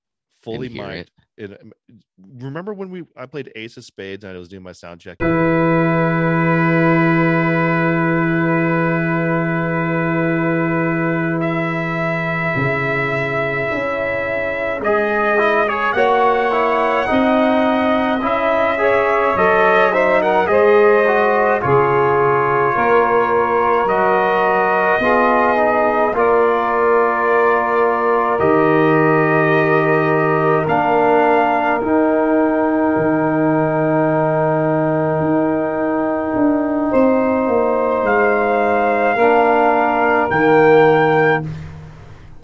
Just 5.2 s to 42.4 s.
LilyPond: <<
  \new Staff \with { instrumentName = "trumpet" } { \time 4/4 \tempo 4 = 53 b'1~ | b'4. e''2~ e''8~ | e''8 dis''8. cis''16 fis''2 e''8~ | e''8 dis''8 e''16 fis''16 dis''4 cis''4.~ |
cis''8 dis''2 d''4.~ | d''8 dis''2 f''4 g''8~ | g''1~ | g''4 f''2 g''4 | }
  \new Staff \with { instrumentName = "saxophone" } { \time 4/4 gis'1~ | gis'1~ | gis'4. cis''4 dis''4. | cis''4 c''16 ais'16 c''4 gis'4 ais'8~ |
ais'4. gis'4 ais'4.~ | ais'1~ | ais'1 | c''2 ais'2 | }
  \new Staff \with { instrumentName = "trombone" } { \time 4/4 e'1~ | e'1~ | e'8 gis'8 e'16 gis'16 fis'8 e'8 dis'4 e'8 | gis'8 a'8 dis'8 gis'8 fis'8 f'4.~ |
f'8 fis'4 f'8 dis'8 f'4.~ | f'8 g'2 d'4 dis'8~ | dis'1~ | dis'2 d'4 ais4 | }
  \new Staff \with { instrumentName = "tuba" } { \time 4/4 e1~ | e2~ e8 cis4 cis'8~ | cis'8 gis4 ais4 c'4 cis'8~ | cis'8 fis4 gis4 cis4 ais8~ |
ais8 fis4 b4 ais4.~ | ais8 dis2 ais4 dis'8~ | dis'8 dis2 dis'4 d'8 | c'8 ais8 gis4 ais4 dis4 | }
>>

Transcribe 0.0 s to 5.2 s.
fully mic'd. It, remember when we I played Ace of Spades and I was doing my sound check